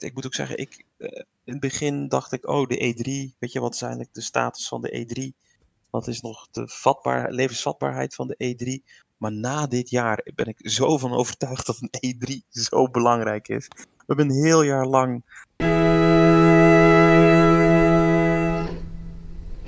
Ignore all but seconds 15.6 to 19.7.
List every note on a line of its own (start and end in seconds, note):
15.60 18.65 E3
15.60 18.66 E4
15.60 18.67 G#4
15.60 18.66 E5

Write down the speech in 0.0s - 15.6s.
Ik moet ook zeggen, ik, in het begin dacht ik, oh, de E3. Weet je, wat is eigenlijk de status van de E3? Wat is nog de vatbaar, levensvatbaarheid van de E3? Maar na dit jaar ben ik zo van overtuigd dat een E3 zo belangrijk is. We hebben een heel jaar lang